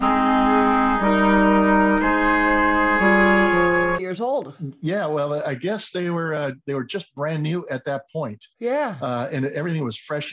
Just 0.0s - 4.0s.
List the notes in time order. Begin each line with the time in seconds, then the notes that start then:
0.00 G#3 C4 D#4 G#4
0.99 G3 D#4 A#4
2.00 G#3 G#4 C5
2.99 G3 F4 C#5
3.51 F3